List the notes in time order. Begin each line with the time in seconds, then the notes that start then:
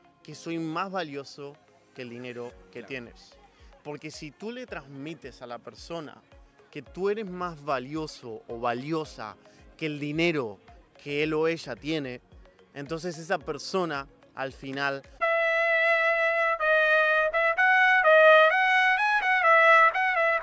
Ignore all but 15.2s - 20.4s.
15.21 E5
16.59 D#5
17.33 E5
17.56 F#5
18.03 D#5
18.50 F#5
18.97 G#5
19.21 F#5
19.43 E5
19.94 F#5
20.15 E5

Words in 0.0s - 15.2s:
que soy más valioso que el dinero que Claro. tienes. Porque si tú le transmites a la persona que tú eres más valioso o valiosa que el dinero que él o ella tiene, entonces esa persona al final